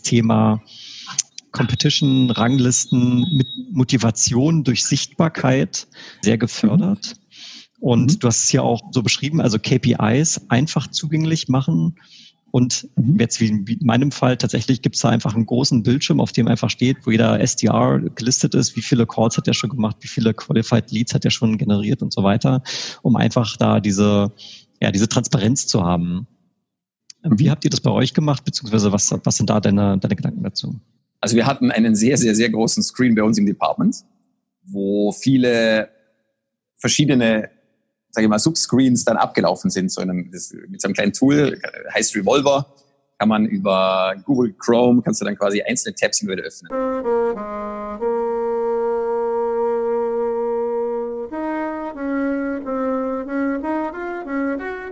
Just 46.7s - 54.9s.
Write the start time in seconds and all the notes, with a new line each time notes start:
46.70 C4
47.03 A#3
47.34 G#3
47.99 A#3
51.30 D#4
51.94 C#4
52.64 C4
53.26 C#4
53.62 D#4
53.92 F4
54.25 C#4
54.58 F#4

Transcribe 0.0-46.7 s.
Thema Competition, Ranglisten mit Motivation durch Sichtbarkeit sehr gefördert. Mhm. Und mhm. du hast es ja auch so beschrieben, also KPIs einfach zugänglich machen. Und mhm. jetzt wie in meinem Fall tatsächlich gibt es da einfach einen großen Bildschirm, auf dem einfach steht, wo jeder SDR gelistet ist, wie viele Calls hat er schon gemacht, wie viele Qualified Leads hat er schon generiert und so weiter, um einfach da diese, ja, diese Transparenz zu haben. Mhm. Wie habt ihr das bei euch gemacht, beziehungsweise was, was sind da deine, deine Gedanken dazu? Also wir hatten einen sehr, sehr, sehr großen Screen bei uns im Department, wo viele verschiedene sage ich mal, Subscreens dann abgelaufen sind. So einem, das, mit so einem kleinen Tool, heißt Revolver, kann man über Google Chrome, kannst du dann quasi einzelne Tabs wieder öffnen.